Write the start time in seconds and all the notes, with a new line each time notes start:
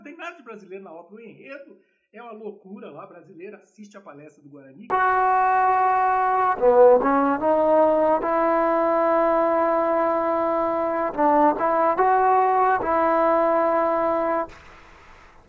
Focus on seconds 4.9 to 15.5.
4.90 F#4
6.58 B3
7.02 C#4
7.39 D#4
8.21 E4
11.13 D4
11.59 E4
11.97 F#4
12.81 E4